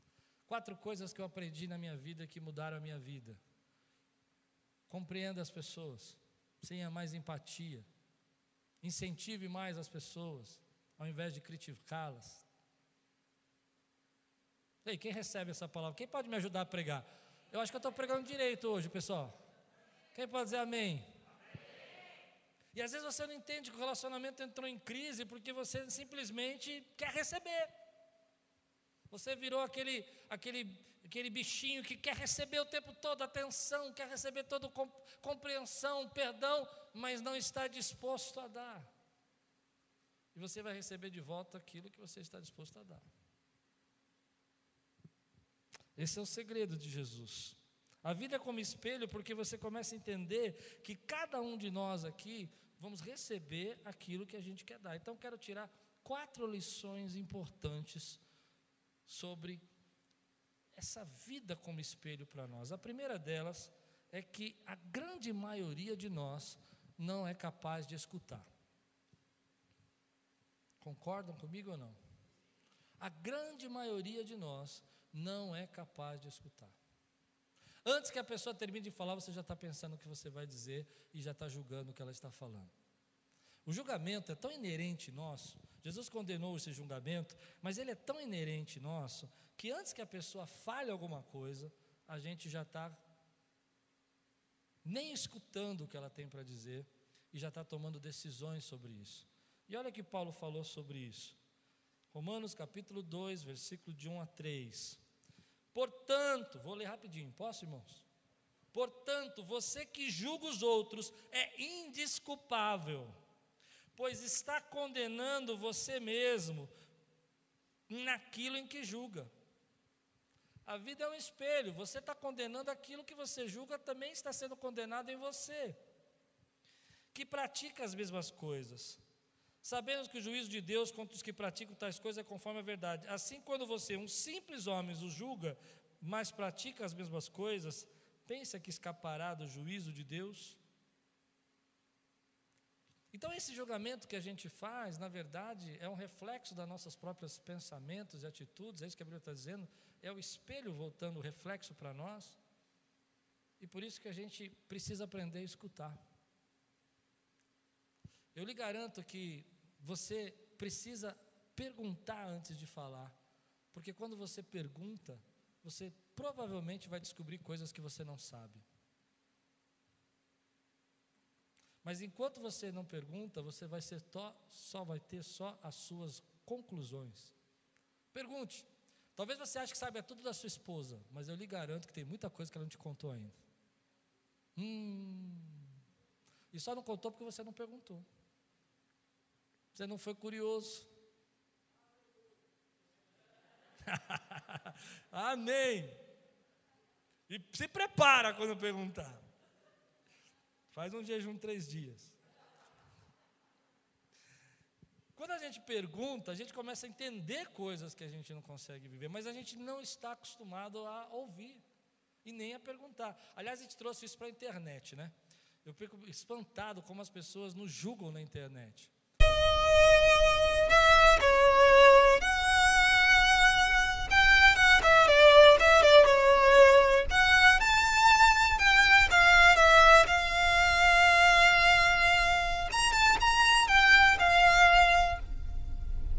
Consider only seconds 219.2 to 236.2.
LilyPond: \new Staff \with { instrumentName = "violin" } { \time 4/4 \tempo 4 = 120 dis''2. e''4 | cis''2 fis''2~ | fis''4.~ fis''16 g''4 fis''8 e''8 d''16~ | d''8. e''8 d''8 cis''2 fis''16~ |
fis''8. a''2 g''4 f''16~ | f''8. e''4 f''2~ f''16~ | f''2. ais''8 a''8 | ais''4 g''4 f''2 | }